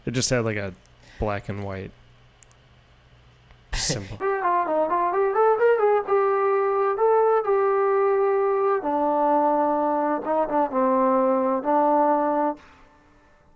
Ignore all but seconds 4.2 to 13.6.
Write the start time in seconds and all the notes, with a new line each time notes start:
4.20 G4
4.43 F4
4.66 D#4
4.89 F4
5.12 G4
5.34 A4
5.58 A#4
5.79 G#4
6.07 G4
6.97 A4
7.44 G4
8.82 D4
10.24 D#4
10.48 D4
10.70 C4
11.63 D4